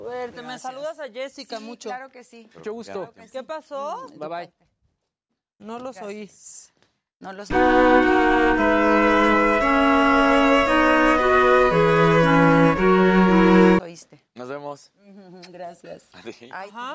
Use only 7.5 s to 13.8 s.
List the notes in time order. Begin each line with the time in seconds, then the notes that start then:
7.50 B3 D#4 F#4 F#5
8.03 A#3
8.56 G#3 B4 E5
9.60 A#3 C#4 C#5
10.65 B3 D#4 D#5
11.17 F#4 B4
11.70 E3 G#4 C#5
12.21 C#4
12.76 F#3 F#4 A#4
13.27 E4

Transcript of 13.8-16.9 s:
oíste. Nos vemos. Gracias. Ay, te Ajá.